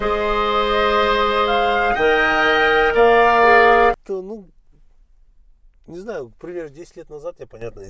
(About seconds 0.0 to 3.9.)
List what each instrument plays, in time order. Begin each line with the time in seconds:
0.00 bassoon G#3, clarinet G#4, oboe C5, flute D#5
1.47 flute F5
1.94 bassoon D#3, clarinet A#4, oboe D#5, flute G5
2.93 bassoon A#3, oboe D5, flute F5
3.42 clarinet G#4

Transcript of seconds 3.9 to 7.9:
то, ну, не знаю, к примеру, 10 лет назад, я, понятное